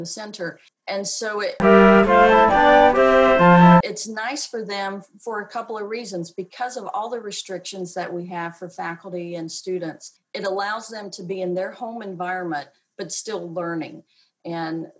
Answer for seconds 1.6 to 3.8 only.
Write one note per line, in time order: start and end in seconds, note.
1.60 2.04 G3
1.60 2.06 G4
1.60 2.06 A#4
1.60 2.06 E5
2.04 2.48 A3
2.04 2.28 F4
2.04 2.47 C5
2.04 2.28 F5
2.28 2.53 E4
2.28 2.49 A5
2.47 2.92 D5
2.47 2.94 G5
2.54 2.96 B3
2.54 2.93 D4
2.93 3.39 C4
2.93 3.37 G4
2.93 3.80 C5
2.93 3.39 E5
3.38 3.80 F3
3.38 3.60 F4
3.38 3.80 A5
3.61 3.80 E4